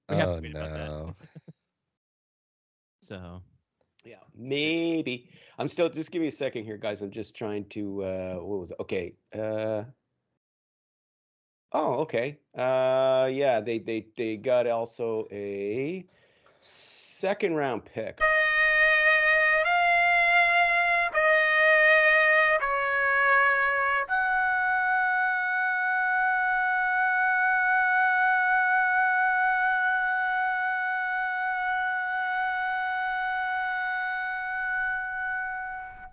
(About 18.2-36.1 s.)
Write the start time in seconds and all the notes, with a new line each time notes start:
18.20 D#5
19.64 F5
21.13 D#5
22.60 C#5
24.07 F#5